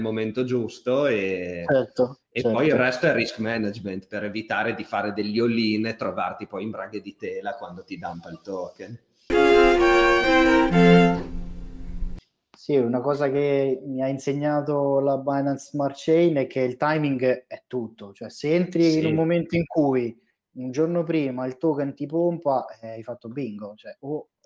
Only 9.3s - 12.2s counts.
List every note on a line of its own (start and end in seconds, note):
9.30 9.54 C#4
9.30 10.23 F4
9.30 9.77 G#4
9.30 9.79 F5
9.54 9.75 C4
9.75 10.21 A#3
9.75 10.23 C#5
9.75 10.71 G5
10.23 10.70 C4
10.23 10.71 E4
10.23 10.45 C5
10.45 10.68 A#4
10.70 11.16 F3
10.70 11.18 C4
10.70 11.19 A4
10.70 11.18 F5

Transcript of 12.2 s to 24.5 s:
Sì, una cosa che mi ha insegnato la Binance Smart Chain è che il timing è tutto, cioè se entri sì. in un momento in cui un giorno prima il token ti pompa, eh, hai fatto bingo, cioè, o